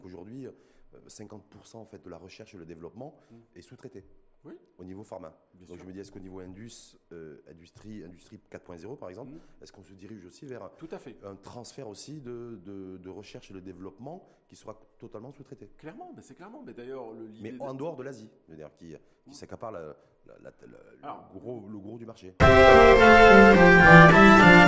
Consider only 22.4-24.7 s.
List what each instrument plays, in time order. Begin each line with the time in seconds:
22.40 double bass C4, cello G4, viola C5, clarinet E5
22.71 double bass A#3
22.96 double bass A3, cello A4, clarinet F5
23.27 double bass G3
23.53 double bass F3, cello G4, clarinet G5
23.80 double bass E3, cello F4, viola D5
24.10 double bass G3, cello E4, viola E5, clarinet A5
24.39 double bass F3, cello D4, viola F5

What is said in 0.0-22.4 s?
hum. qu'aujourd'hui, 50% euh, en fait de la recherche et le développement est sous-traité au niveau pharma. Donc je me dis, est-ce qu'au niveau indus, euh, industrie, industrie 4.0 par exemple, mm. est-ce qu'on se dirige aussi vers Tout à fait. un transfert aussi de, de, recherche et de développement qui sera totalement sous-traité? Clairement, mais c'est clairement. Mais d'ailleurs, le Mais en dehors de l'Asie, qui, qui mm. s'accapare le, gros, le gros du marché.